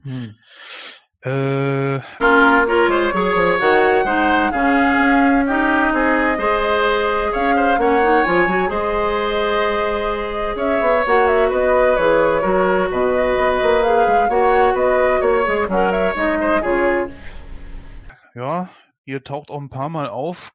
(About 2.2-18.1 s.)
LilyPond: <<
  \new Staff \with { instrumentName = "flute" } { \time 4/4 \tempo 4 = 129 ais'4 cis''2 fis''4~ | fis''4 f''2 dis''4~ | dis''2. f''4 | fis''4 gis''4 dis''2~ |
dis''2 e''4 fis''8 e''8 | dis''4 cis''2 dis''4~ | dis''4 f''4 fis''4 dis''4 | cis''4 fis''8 e''8 dis''4 cis''4 | }
  \new Staff \with { instrumentName = "oboe" } { \time 4/4 f'4 ais'8 c''8 cis''2 | c''4 gis'2 g'4 | gis'4 c''2 cis''8 c''8 | cis''2 c''2~ |
c''2 cis''2 | b'2 ais'4 b'4~ | b'2 cis''4 b'4 | cis''4 cis'8 cis''4 c''8 gis'4 | }
  \new Staff \with { instrumentName = "clarinet" } { \time 4/4 cis'4 f'4 gis'4 fis'4 | dis'4 cis'2 dis'4~ | dis'4 gis'2. | cis'8 dis'8 f'8 fis'8 gis'2~ |
gis'2. fis'4~ | fis'4 gis'4 fis'2~ | fis'4 gis'4 fis'2~ | fis'8 gis'8 ais'4 dis'4 f'4 | }
  \new Staff \with { instrumentName = "bassoon" } { \time 4/4 ais4. gis8 fis8 f8 dis4 | gis4 cis4 cis'2 | c'4 gis2 cis'4 | ais4 f8 fis8 gis2~ |
gis2 cis'8 b8 ais4 | b4 e4 fis4 b,4 | b8 ais4 gis8 ais4 b4 | ais8 gis8 fis4 gis4 cis4 | }
>>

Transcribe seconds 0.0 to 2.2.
Hm. Äh,